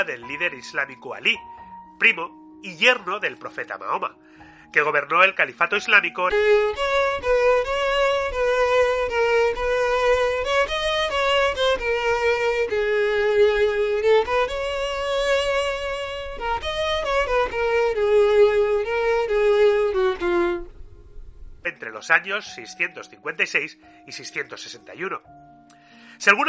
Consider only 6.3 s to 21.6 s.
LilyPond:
\new Staff \with { instrumentName = "violin" } { \time 4/4 \tempo 4 = 134 gis'4 cis''4 b'4 cis''4~ | cis''8 b'4.~ b'16 ais'4 b'8.~ | b'4~ b'16 cis''8 dis''4 cis''4 c''16~ | c''16 ais'2 gis'4.~ gis'16~ |
gis'4~ gis'16 a'8 b'8 cis''4.~ cis''16~ | cis''2~ cis''8 ais'8 dis''4 | cis''8 b'8 ais'4 gis'2 | ais'4 gis'4. fis'8 f'4 | }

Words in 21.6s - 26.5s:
entre los años 656 y 661. Según